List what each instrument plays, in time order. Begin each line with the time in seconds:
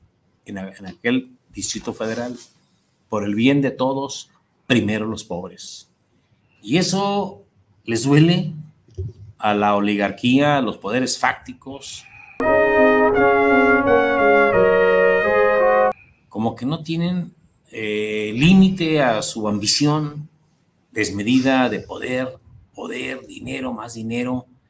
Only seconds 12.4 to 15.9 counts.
12.40 trombone D#4, trumpet D#5
12.46 tuba C#4, horn G#4
12.76 tuba C4
13.13 trombone C#4, tuba C#4, trumpet F5
13.50 tuba C4
13.82 tuba A#3, horn C#5, trumpet F#5
14.17 tuba G#3, trumpet F5
14.52 tuba F#3, trombone A#4, trumpet D#5
15.23 tuba G#3, trombone G#4, horn C5
15.59 trombone F#4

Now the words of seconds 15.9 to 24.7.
como que no tienen eh, límite a su ambición desmedida de poder, poder, dinero, más dinero,